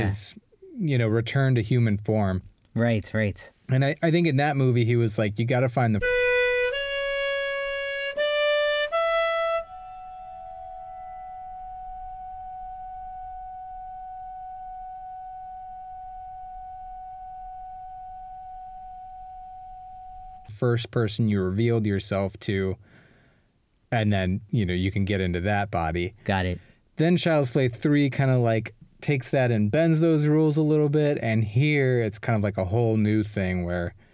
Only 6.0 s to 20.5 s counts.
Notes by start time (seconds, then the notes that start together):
6.01 B4
6.72 C#5
8.17 D5
8.91 E5
9.62 F#5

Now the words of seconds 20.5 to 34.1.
first person you revealed yourself to, and then, you know, you can get into that body. Got it. Then Child's Play 3 kind of like takes that and bends those rules a little bit. And here it's kind of like a whole new thing where,